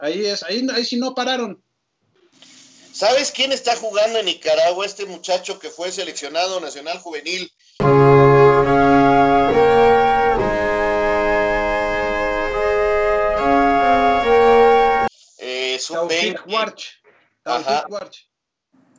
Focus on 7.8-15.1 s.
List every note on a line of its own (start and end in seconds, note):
7.80 8.62 C#3
7.80 8.65 F4
7.80 8.66 G#4
7.80 8.66 C#5
8.62 9.48 C#4
8.62 9.51 G#4
8.62 10.37 C#5
8.62 9.51 F5
9.51 10.37 A#3
9.51 10.36 A#4
9.51 10.37 G5
10.36 13.39 G#3
10.36 12.50 D#4
10.36 13.37 C5
10.36 12.51 G#5
12.52 14.22 G#4
12.52 13.37 D#5
13.37 13.79 C#4
13.37 15.08 C#5
13.37 14.23 F5
13.79 14.21 C4
14.21 15.06 A#3
14.21 15.08 A#4
14.21 15.08 G5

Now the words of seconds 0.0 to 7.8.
Ahí es, ahí, ahí sí no pararon. ¿Sabes quién está jugando en Nicaragua? Este muchacho que fue seleccionado nacional juvenil.